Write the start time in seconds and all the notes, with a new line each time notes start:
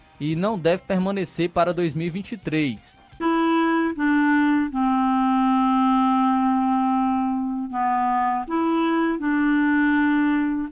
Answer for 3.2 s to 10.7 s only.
3.20 E4
3.95 D4
4.70 C4
7.70 B3
8.47 E4
9.18 D4